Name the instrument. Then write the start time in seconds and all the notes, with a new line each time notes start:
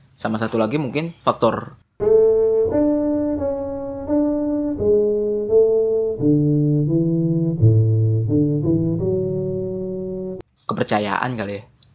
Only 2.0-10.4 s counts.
tuba
2.00 A3
2.71 D4
3.38 C#4
4.07 D4
4.78 G#3
5.48 A3
6.19 D3
6.87 E3
7.60 A2
8.28 D3
8.63 E3
8.99 F#3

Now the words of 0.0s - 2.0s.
Sama satu lagi mungkin faktor